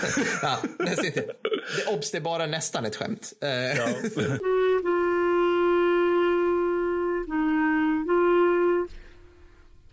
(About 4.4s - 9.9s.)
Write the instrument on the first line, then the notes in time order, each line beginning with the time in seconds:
clarinet
4.40 F#4
4.82 F4
7.26 D#4
8.05 F4